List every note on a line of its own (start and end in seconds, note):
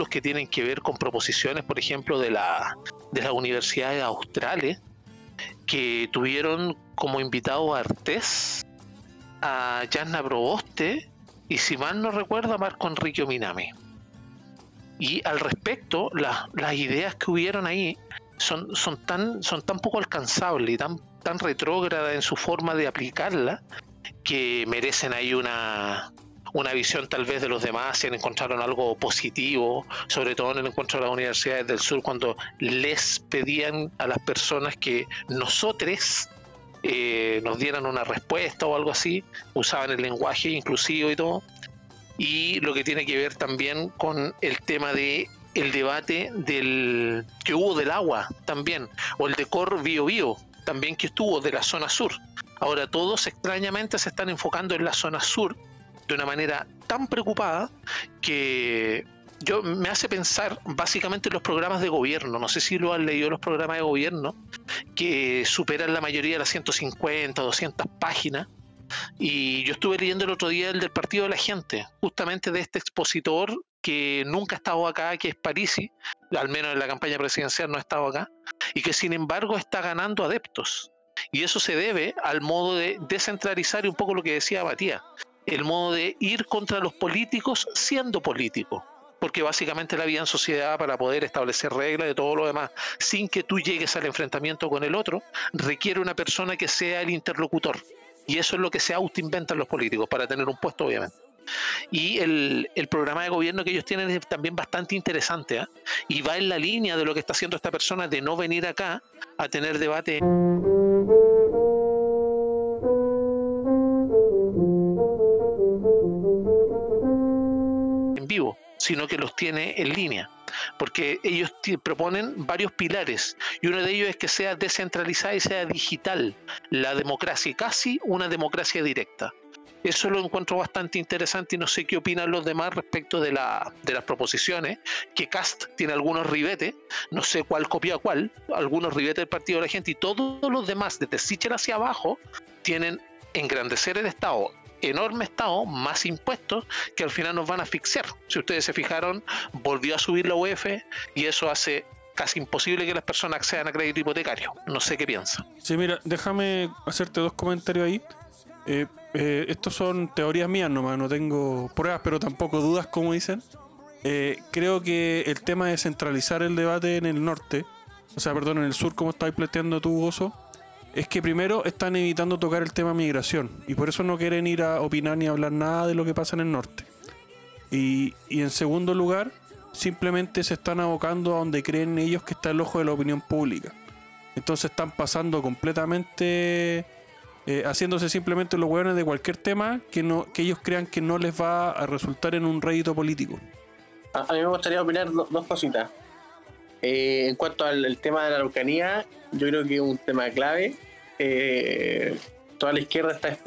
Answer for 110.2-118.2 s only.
110.20 110.61 F3
110.62 111.05 G3
111.07 111.50 A3
111.51 112.81 A#3
112.82 113.64 B3
113.64 114.07 C4
114.10 114.29 A3
114.29 114.51 G3
114.55 114.96 F3
114.96 115.17 A#3
115.17 115.38 A3
115.39 115.57 A#3
115.57 115.78 G3
115.82 116.02 A3
116.02 116.22 F3
116.22 116.44 G3
116.45 116.66 A3
116.70 116.88 A#3
116.88 116.99 A3
117.01 118.16 C4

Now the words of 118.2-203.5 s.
en vivo, sino que los tiene en línea porque ellos proponen varios pilares y uno de ellos es que sea descentralizada y sea digital la democracia, casi una democracia directa. Eso lo encuentro bastante interesante y no sé qué opinan los demás respecto de, la, de las proposiciones, que Cast tiene algunos ribetes, no sé cuál copia cuál, algunos ribetes del Partido de la Gente y todos los demás, desde Sichel hacia abajo, tienen engrandecer el Estado, enorme Estado, más impuestos que al final nos van a asfixiar. Si ustedes se fijaron, volvió a subir la UEF y eso hace casi imposible que las personas accedan a crédito hipotecario. No sé qué piensa. Sí, mira, déjame hacerte dos comentarios ahí. Eh, eh, estos son teorías mías nomás, no tengo pruebas, pero tampoco dudas, como dicen. Eh, creo que el tema de centralizar el debate en el norte, o sea, perdón, en el sur, como estáis planteando tu gozo, es que primero están evitando tocar el tema migración y por eso no quieren ir a opinar ni hablar nada de lo que pasa en el norte. Y, en segundo lugar, simplemente se están abocando a donde creen ellos que está el ojo de la opinión pública. Entonces están pasando completamente, eh, haciéndose simplemente los hueones de cualquier tema que, no, que ellos crean que no les va a resultar en un rédito político. A, mí me gustaría opinar dos cositas. Eh, en cuanto al tema de la Araucanía, yo creo que es un tema clave. Eh, toda la izquierda está,